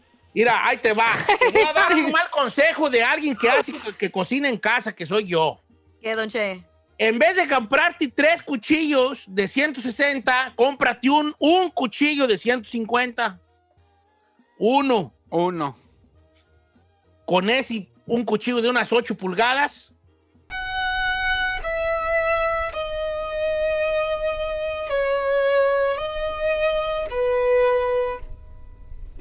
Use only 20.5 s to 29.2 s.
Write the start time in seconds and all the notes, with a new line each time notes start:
20.50 F#5
21.63 E5
22.73 D#5
24.89 C#5
25.97 D#5
27.10 B4